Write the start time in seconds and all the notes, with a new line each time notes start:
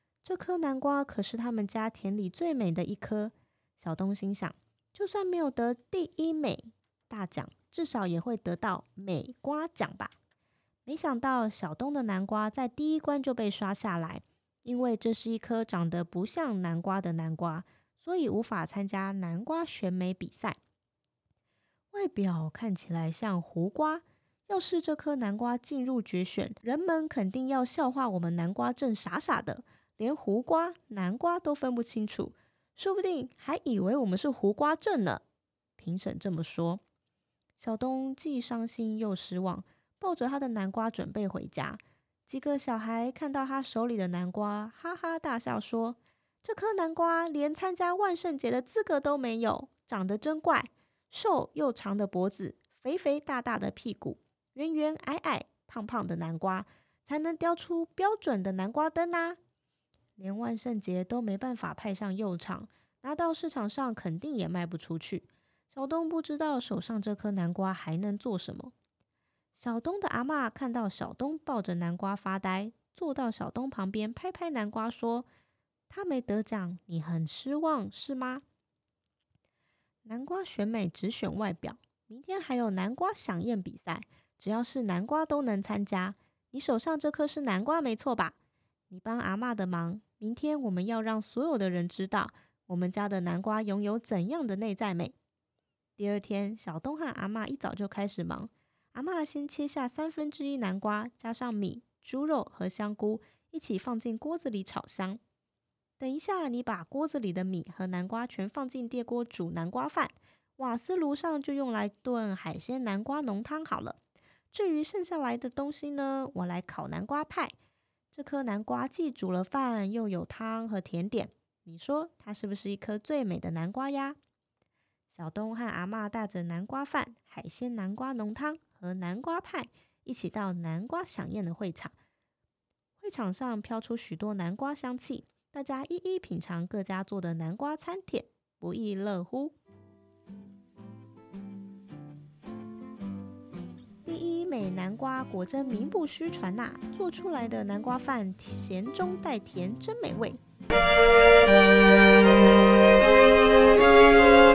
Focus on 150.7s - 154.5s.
150.70 A#3 A#4 D5 F5
151.46 G3 G5
152.23 C5 D#5
153.01 C4 G#4
153.76 C#4 C#5 F5
154.17 C5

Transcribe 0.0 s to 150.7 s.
这颗南瓜可是他们家田里最美的一颗。小东心想，就算没有得第一美大奖，至少也会得到美瓜奖吧。没想到小东的南瓜在第一关就被刷下来，因为这是一颗长得不像南瓜的南瓜，所以无法参加南瓜选美比赛。外表看起来像胡瓜，要是这颗南瓜进入决选，人们肯定要笑话我们南瓜镇傻傻的。连胡瓜、南瓜都分不清楚，说不定还以为我们是胡瓜症呢。评审这么说，小东既伤心又失望，抱着他的南瓜准备回家。几个小孩看到他手里的南瓜，哈哈大笑说：“这颗南瓜连参加万圣节的资格都没有，长得真怪，瘦又长的脖子，肥肥大大的屁股，圆圆矮矮胖胖的南瓜，才能雕出标准的南瓜灯啊！”连万圣节都没办法派上用场，拿到市场上肯定也卖不出去。小东不知道手上这颗南瓜还能做什么。小东的阿妈看到小东抱着南瓜发呆，坐到小东旁边拍拍南瓜说：“他没得奖，你很失望是吗？”南瓜选美只选外表，明天还有南瓜响宴比赛，只要是南瓜都能参加。你手上这颗是南瓜没错吧？你帮阿妈的忙。明天我们要让所有的人知道，我们家的南瓜拥有怎样的内在美。第二天，小东和阿妈一早就开始忙。阿妈先切下三分之一南瓜，加上米、猪肉和香菇，一起放进锅子里炒香。等一下，你把锅子里的米和南瓜全放进电锅煮南瓜饭，瓦斯炉上就用来炖海鲜南瓜浓汤好了。至于剩下来的东西呢，我来烤南瓜派。这颗南瓜既煮了饭，又有汤和甜点，你说它是不是一颗最美的南瓜呀？小东和阿妈带着南瓜饭、海鲜南瓜浓汤和南瓜派，一起到南瓜响宴的会场。会场上飘出许多南瓜香气，大家一一品尝各家做的南瓜餐点，不亦乐乎。美南瓜果真名不虚传呐！做出来的南瓜饭咸中带甜，真美味。